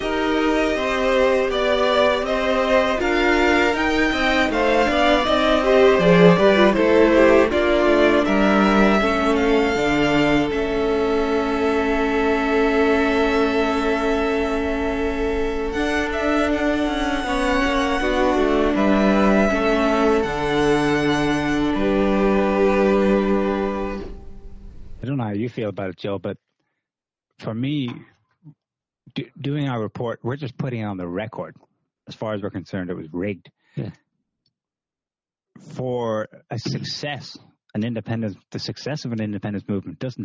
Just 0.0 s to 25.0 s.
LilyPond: <<
  \new Staff \with { instrumentName = "violin" } { \time 4/4 \tempo 4 = 80 dis''2 d''4 dis''4 | f''4 g''4 f''4 dis''4 | d''4 c''4 d''4 e''4~ | e''8 f''4. e''2~ |
e''1~ | e''4 fis''8 e''8 fis''2~ | fis''4 e''2 fis''4~ | fis''4 b'2. | }
  \new Staff \with { instrumentName = "violin" } { \time 4/4 ais'4 c''4 d''4 c''4 | ais'4. dis''8 c''8 d''4 c''8~ | c''8 b'8 a'8 g'8 f'4 ais'4 | a'1~ |
a'1~ | a'2. cis''4 | fis'4 b'4 a'2~ | a'4 g'2. | }
  \new Staff \with { instrumentName = "viola" } { \time 4/4 g'1 | f'4 dis'4. d'8 dis'8 g'8 | gis'8 g'16 f'16 e'4 d'2 | cis'4 d'4 cis'2~ |
cis'1~ | cis'4 d'2 cis'4 | d'2 cis'4 d'4~ | d'1 | }
  \new Staff \with { instrumentName = "cello" } { \time 4/4 dis'4 c'4 b4 c'4 | d'4 dis'8 c'8 a8 b8 c'4 | f8 g8 a4 ais8 a8 g4 | a4 d4 a2~ |
a1~ | a4 d'4. cis'8 b8 ais8 | b8 a8 g4 a4 d4~ | d4 g2. | }
>>